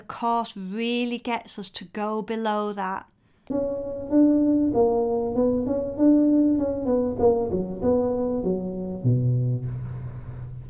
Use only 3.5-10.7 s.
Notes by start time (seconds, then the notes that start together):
3.50 C#4
4.10 D4
4.74 A#3
5.35 B3
5.66 C#4
5.97 D4
6.58 C#4
6.85 B3
7.19 A#3
7.50 F#3
7.82 B3
8.43 F#3
9.03 B2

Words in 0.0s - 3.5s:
course really gets us to go below that